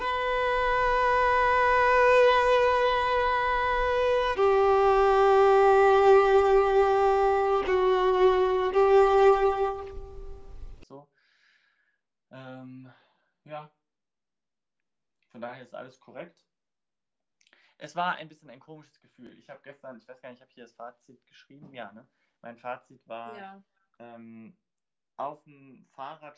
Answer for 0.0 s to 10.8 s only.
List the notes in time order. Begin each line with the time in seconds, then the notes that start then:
0.00 B4
4.36 G4
7.67 F#4
8.73 G4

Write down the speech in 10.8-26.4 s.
so. Ähm, ja, von daher ist alles korrekt. Es war ein bisschen ein komisches Gefühl. Ich habe gestern, ich weiß gar nicht, ich habe hier das Fazit geschrieben. Ja, ne? Mein Fazit war, Ja. ähm, auf dem Fahrrad